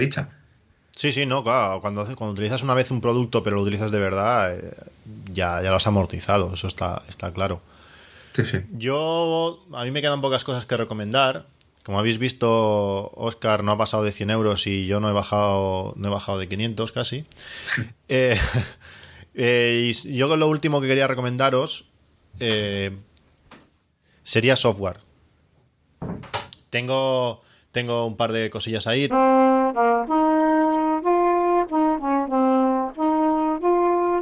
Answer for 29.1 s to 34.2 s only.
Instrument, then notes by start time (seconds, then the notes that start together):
saxophone
29.10 C4
29.73 A#3
30.07 D#4
31.01 F4
31.69 D#4
31.98 C#4
32.27 C4
32.94 D#4
33.58 F4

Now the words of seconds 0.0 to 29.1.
dicha. Sí, sí, no, claro. Cuando, cuando utilizas una vez un producto, pero lo utilizas de verdad, eh, ya, ya lo has amortizado, eso está, está claro. Sí, sí. Yo, a mí me quedan pocas cosas que recomendar. Como habéis visto, Oscar no ha pasado de 100 euros y yo no he bajado, no he bajado de 500 casi. eh, eh, y yo lo último que quería recomendaros eh, sería software. Tengo, tengo un par de cosillas ahí.